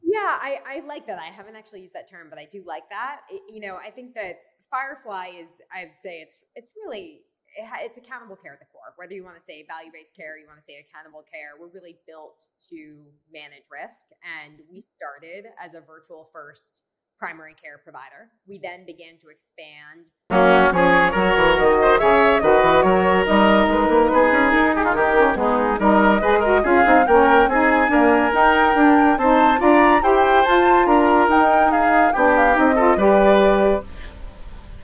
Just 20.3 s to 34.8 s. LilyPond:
<<
  \new Staff \with { instrumentName = "flute" } { \time 4/4 \tempo 4 = 142 fis'4 cis''2 dis''4 | e''4 dis''4 cis''4 dis''4 | b'2 ais'8 gis'8 ais'4 | gis'4 dis''2 f''4 |
g''4 gis''2 g''4~ | g''4 a''4 ais''4 g''4 | a''4 ais''4 g''4 f''4 | g''8 f''8 dis''4 d''2 | }
  \new Staff \with { instrumentName = "oboe" } { \time 4/4 cis'4 gis'4 ais'4. c''8 | cis''4 b'4 ais'2~ | ais'4 gis'4. g'16 f'16 g'4 | dis'4 ais'4 b'8 ais'8 gis'4 |
ais'4 gis'4 ais'2~ | ais'4 c''4 d''4 c''4~ | c''4 ais'2 gis'4 | g'4. a'8 b'2 | }
  \new Staff \with { instrumentName = "saxophone" } { \time 4/4 ais4 cis'4 fis'2 | gis'4 fis'2 dis'4~ | dis'2.~ dis'8 cis'8 | b4 dis'4 gis'8 fis'8 f'8 dis'8 |
cis'4 dis'4 ais4 dis'4 | d'4 dis'4 f'4 g'4 | f'2 dis'2 | d'4 dis'8 f'8 g'2 | }
  \new Staff \with { instrumentName = "bassoon" } { \time 4/4 fis4 f4 fis8 e8 dis4 | cis4 dis8 e8 fis4 g4 | gis8 ais8 b8 cis'8 dis'4 dis4 | gis4 g4 gis4 cis'8 c'8 |
ais4 c'4 d'4 dis'4 | d'4 c'4 d'4 e'4 | f'4 d'4 dis'2 | b4 c'4 g2 | }
>>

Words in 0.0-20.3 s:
Yeah, I, I like that. I haven't actually used that term, but I do like that. It, you know, I think that Firefly is I'd say it's it's really it's accountable care at the core. Whether you want to say value based care, you want to say accountable care, we're really built to manage risk. And we started as a virtual first primary care provider. We then began to expand